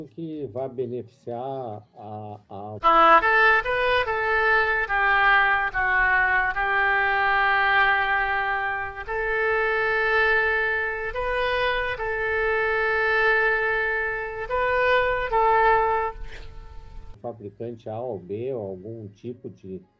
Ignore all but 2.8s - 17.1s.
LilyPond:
\new Staff \with { instrumentName = "oboe" } { \time 4/4 \tempo 4 = 144 e'4 a'4 b'4 a'4~ | a'4 g'2 fis'4~ | fis'4 g'2.~ | g'2. a'4~ |
a'1 | b'2 a'2~ | a'1 | b'2 a'2 | }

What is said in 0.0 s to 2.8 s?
que vá beneficiar ao